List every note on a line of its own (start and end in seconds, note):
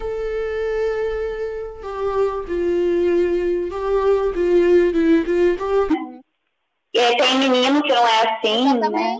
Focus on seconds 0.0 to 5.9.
0.00 1.82 A4
1.82 2.44 G4
2.47 3.70 F4
3.70 4.32 G4
4.35 4.93 F4
4.93 5.24 E4
5.26 5.57 F4
5.58 5.89 G4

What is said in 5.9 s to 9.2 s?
Uhum. É, tem menino que não é assim, né?